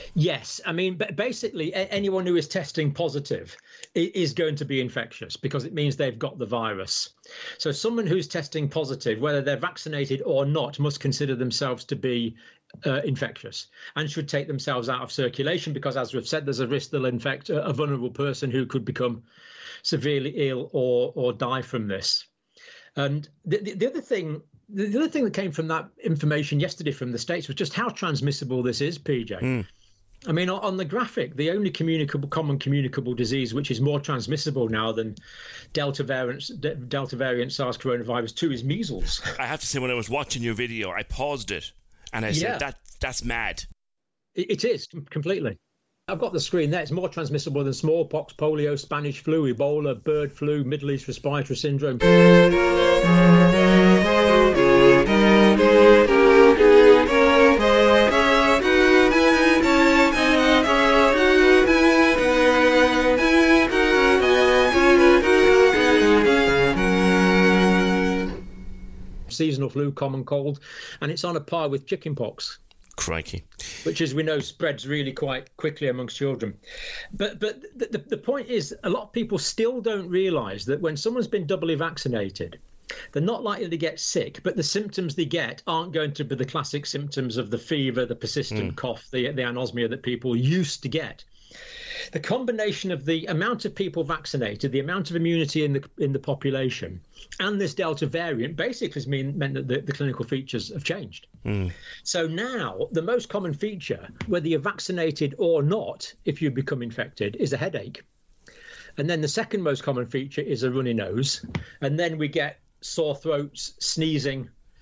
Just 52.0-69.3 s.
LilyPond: <<
  \new Staff \with { instrumentName = "violin" } { \time 4/4 \tempo 4 = 118 c''4 cis''2 dis''4~ | dis''4 cis''4 dis''4 c''4 | ais'4 gis'4 cis''4 dis''4 | e''4 fis''4 gis''4 a''4 |
gis''8 fis''8 e''4 fis''4 gis''4 | fis''2 gis''4 fis''4 | gis''2 fis''2 | f''4 fis''2. | }
  \new Staff \with { instrumentName = "violin" } { \time 4/4 a'4 ais'8 c''8 cis''2 | c''4 gis'4 ais'4 gis'4 | g'4 gis'4 ais'4 c''4 | cis''4 b'2 cis''4 |
dis''4 cis''4. b'4.~ | b'2. ais'4 | dis''4 cis''8 b'8 ais'4 gis'4~ | gis'4 ais'2. | }
  \new Staff \with { instrumentName = "viola" } { \time 4/4 f'2 gis'4 ais'4 | gis'8 fis'8 f'4 dis'2 | cis'4 dis'4 cis'4 gis'4~ | gis'4 fis'4 e'2 |
dis'4 gis'4 fis'4 e'4 | dis'2 e'4 fis'4~ | fis'4 f'4 fis'4 dis'4 | cis'1 | }
  \new Staff \with { instrumentName = "cello" } { \time 4/4 f4 ais4 f4 fis4 | gis4 cis4 g4 gis4 | ais4 b4 ais4 gis4 | cis'4 dis'4 e'8 dis'8 cis'4 |
c'4 cis'4 dis'4 e'4 | b2 e'4 dis'8 cis'8 | b4 cis'4 dis'8 ais8 b8 gis8 | cis'8 cis8 fis2. | }
>>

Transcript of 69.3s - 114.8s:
seasonal flu, common cold, and it's on a par with chickenpox. Crikey. Which, as we know, spreads really quite quickly amongst children. But but the, the, the point is, a lot of people still don't realise that when someone's been doubly vaccinated, they're not likely to get sick, but the symptoms they get aren't going to be the classic symptoms of the fever, the persistent mm. cough, the, the anosmia that people used to get. The combination of the amount of people vaccinated, the amount of immunity in the in the population, and this Delta variant basically has mean, meant that the, the clinical features have changed. Mm. So now the most common feature, whether you're vaccinated or not, if you become infected, is a headache. And then the second most common feature is a runny nose. And then we get sore throats, sneezing,